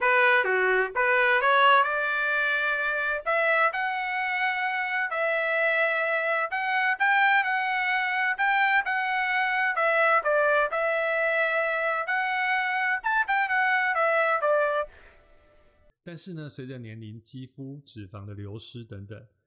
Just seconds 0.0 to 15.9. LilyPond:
\new Staff \with { instrumentName = "trumpet" } { \time 4/4 \tempo 4 = 129 b'4 fis'4 b'4 cis''4 | d''2. e''4 | fis''2. e''4~ | e''2 fis''4 g''4 |
fis''2 g''4 fis''4~ | fis''4 e''4 d''4 e''4~ | e''2 fis''2 | a''8 g''8 fis''4 e''4 d''4 | }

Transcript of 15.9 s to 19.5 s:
但是呢，随着年龄、肌肤、脂肪的流失等等。